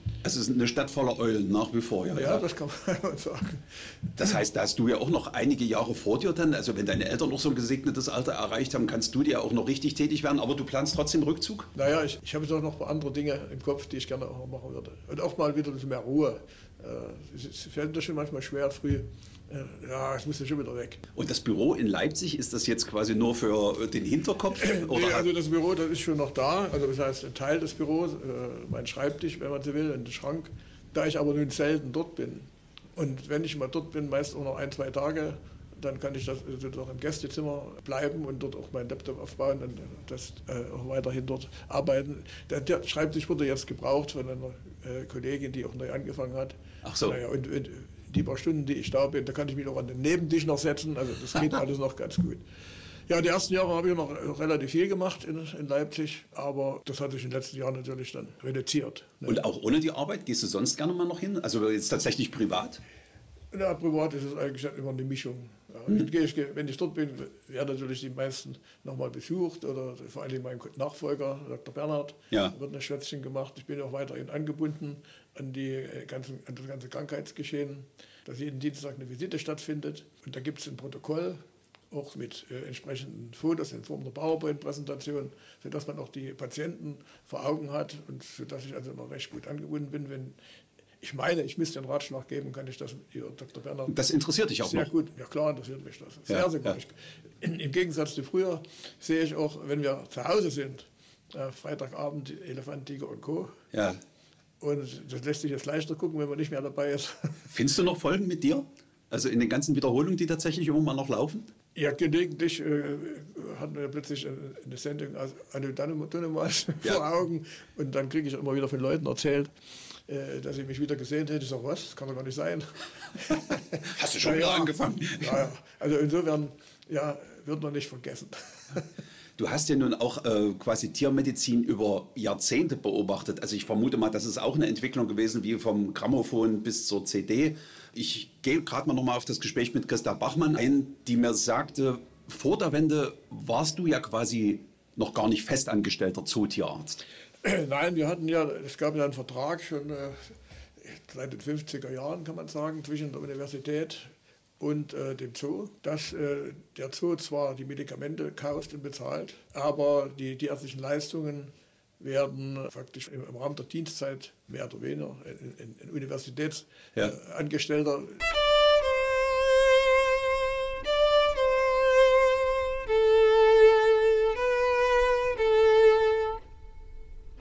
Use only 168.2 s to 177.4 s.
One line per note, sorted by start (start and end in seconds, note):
168.20 168.33 E5
168.33 168.81 D5
168.81 170.83 C5
170.84 171.35 D5
171.35 172.86 C5
172.86 174.35 A4
174.35 175.36 B4
175.37 176.37 A4